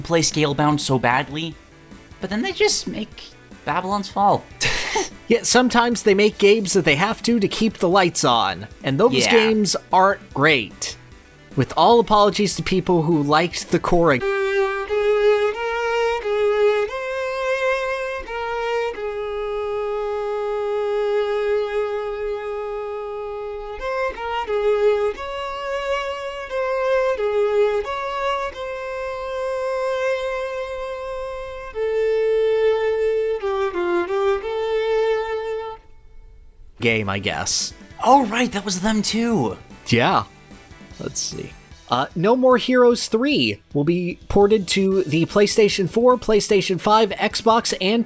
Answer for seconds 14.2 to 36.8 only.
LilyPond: \new Staff \with { instrumentName = "violin" } { \time 4/4 \tempo 4 = 89 g'4 gis'4 ais'4 gis'4 | c''2 ais'4 gis'4~ | gis'1~ | gis'2~ gis'16 c''8 ais'8 gis'8.~ |
gis'16 cis''2 c''4 gis'8.~ | gis'16 cis''4 c''2~ c''8.~ | c''2 a'2~ | a'8 g'8 f'8 g'8 a'2 | }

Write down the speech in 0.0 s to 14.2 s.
play Scalebound so badly, but then they just make Babylon's Fall. Yet sometimes they make games that they have to to keep the lights on, and those Yeah. games aren't great. With all apologies to people who liked the Korra